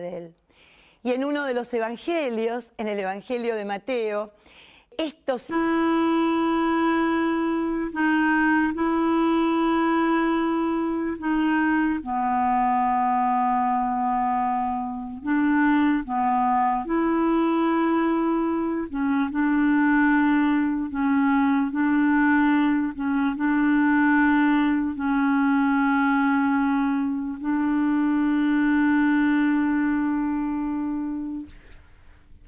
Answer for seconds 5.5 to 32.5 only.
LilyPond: \new Staff \with { instrumentName = "clarinet" } { \time 4/4 \tempo 4 = 74 e'2. dis'4 | e'2. dis'4 | b1 | d'4 b4 e'2~ |
e'8 cis'8 d'2 cis'4 | d'4. cis'8 d'2 | cis'2. d'4~ | d'1 | }